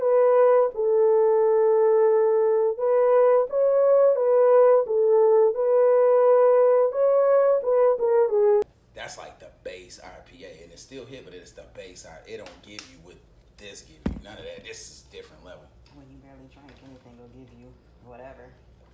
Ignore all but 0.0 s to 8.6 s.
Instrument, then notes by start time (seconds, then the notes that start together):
horn
0.00 B4
0.74 A4
2.77 B4
3.50 C#5
4.15 B4
4.86 A4
5.54 B4
6.92 C#5
7.62 B4
7.98 A#4
8.29 G#4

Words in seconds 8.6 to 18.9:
That's like the base IPA, and it's still hit, but it's the base. I- It don't give you what this give you. None of that. This is different level. When you barely drink anything, will give you whatever.